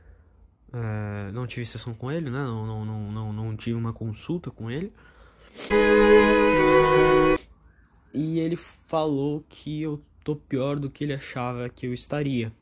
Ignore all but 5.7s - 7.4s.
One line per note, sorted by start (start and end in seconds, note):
5.70 6.53 G#3
5.70 7.37 D#4
5.70 6.52 G#4
5.70 7.37 B4
6.53 7.37 D#3
6.53 7.37 F#4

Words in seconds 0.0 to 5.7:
é, não tive sessão com ele, né? Não, não, não, não, não tive uma consulta com ele.